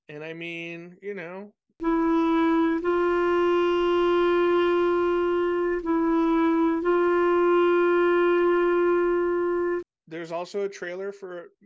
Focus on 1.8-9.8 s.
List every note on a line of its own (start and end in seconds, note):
1.80 2.80 E4
2.81 5.81 F4
5.82 6.82 E4
6.82 9.82 F4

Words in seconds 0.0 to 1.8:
And I mean, you know,